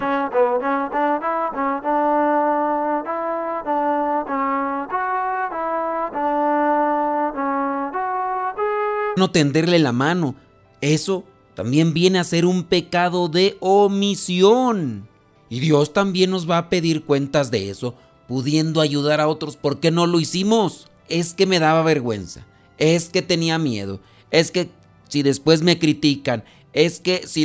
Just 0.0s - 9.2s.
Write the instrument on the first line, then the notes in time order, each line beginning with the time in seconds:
trombone
0.00 C#4
0.33 B3
0.60 C#4
0.92 D4
1.21 E4
1.54 C#4
1.82 D4
3.04 E4
3.64 D4
4.27 C#4
4.91 F#4
5.51 E4
6.13 D4
7.33 C#4
7.93 F#4
8.57 G#4